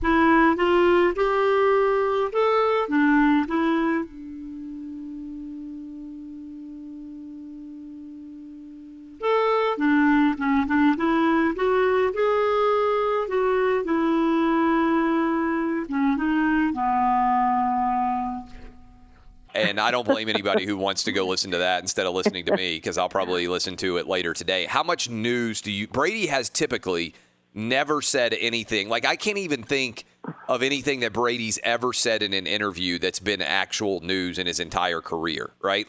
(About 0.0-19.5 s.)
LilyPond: \new Staff \with { instrumentName = "clarinet" } { \time 4/4 \tempo 4 = 104 e'4 f'4 g'2 | a'4 d'4 e'4 d'4~ | d'1~ | d'1 |
a'4 d'4 cis'8 d'8 e'4 | fis'4 gis'2 fis'4 | e'2.~ e'8 cis'8 | dis'4 b2. | }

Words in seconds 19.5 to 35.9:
and I don't blame anybody who wants to go listen to that instead of listening to me because I'll probably listen to it later today. How much news do you? Brady has typically never said anything. Like I can't even think of anything that Brady's ever said in an interview that's been actual news in his entire career, right?